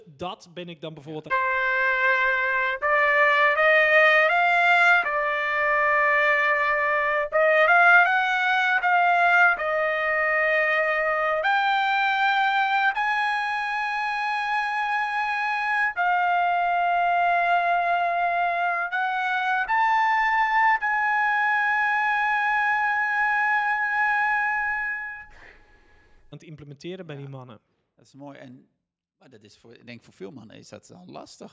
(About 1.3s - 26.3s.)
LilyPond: \new Staff \with { instrumentName = "trumpet" } { \time 4/4 \tempo 4 = 80 c''2 d''4 dis''4 | f''4 d''2. | dis''8 f''8 fis''4 f''4 dis''4~ | dis''4. g''2 gis''8~ |
gis''2.~ gis''8 f''8~ | f''2.~ f''8 fis''8~ | fis''8 a''4. gis''2~ | gis''1 | }